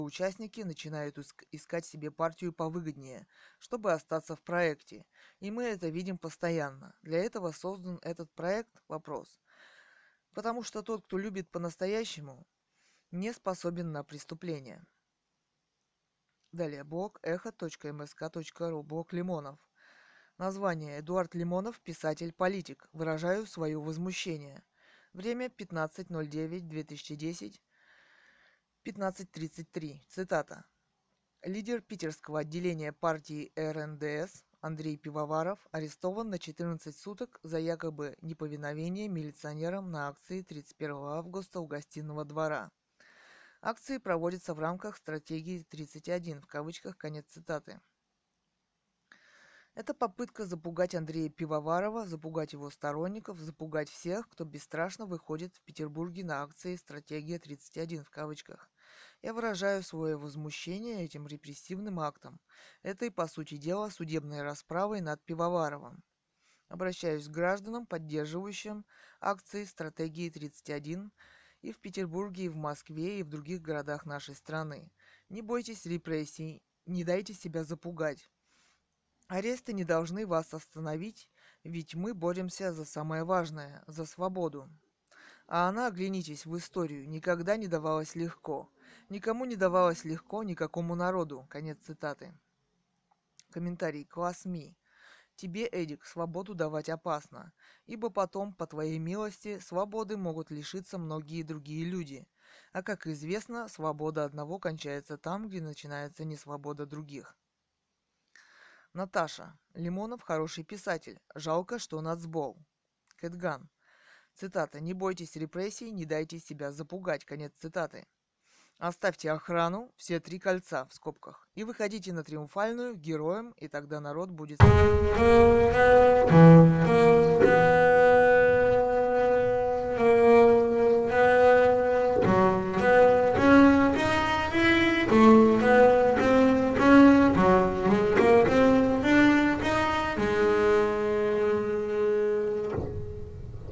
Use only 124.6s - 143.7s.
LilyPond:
\new Staff \with { instrumentName = "double bass" } { \time 4/4 \tempo 4 = 106 gis4 ais4 b4 e4 | ais4 b2.~ | b4. ais2 b8~ | b4. fis4 b4 cis'8~ |
cis'8 dis'4 e'4 a4 b8~ | b8 c'4 cis'4 fis4 gis8 | ais8 c'4 d'4 dis'4 gis8~ | gis1 | }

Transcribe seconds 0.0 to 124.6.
участники начинают искать себе партию повыгоднее, чтобы остаться в проекте. И мы это видим постоянно. Для этого создан этот проект «Вопрос». Потому что тот, кто любит по-настоящему, не способен на преступление. Далее, блог эхо.мск.ру, блог Лимонов. Название. Эдуард Лимонов, писатель-политик. Выражаю свое возмущение. Время 15.09.2010. 15.33. Цитата. Лидер питерского отделения партии РНДС Андрей Пивоваров арестован на 14 суток за якобы неповиновение милиционерам на акции 31 августа у гостиного двора. Акции проводятся в рамках стратегии 31, в кавычках конец цитаты. Это попытка запугать Андрея Пивоварова, запугать его сторонников, запугать всех, кто бесстрашно выходит в Петербурге на акции «Стратегия 31» в кавычках. Я выражаю свое возмущение этим репрессивным актом, этой, по сути дела, судебной расправой над Пивоваровым. Обращаюсь к гражданам, поддерживающим акции «Стратегии 31» и в Петербурге, и в Москве, и в других городах нашей страны. Не бойтесь репрессий, не дайте себя запугать. Аресты не должны вас остановить, ведь мы боремся за самое важное, за свободу. А она, оглянитесь в историю, никогда не давалась легко. Никому не давалась легко, никакому народу. Конец цитаты. Комментарий. Класс Ми. Тебе, Эдик, свободу давать опасно, ибо потом, по твоей милости, свободы могут лишиться многие другие люди. А как известно, свобода одного кончается там, где начинается несвобода других. Наташа. Лимонов хороший писатель. Жалко, что нацбол. Кэтган. Цитата. «Не бойтесь репрессий, не дайте себя запугать». Конец цитаты. Оставьте охрану, все три кольца в скобках, и выходите на триумфальную героем, и тогда народ будет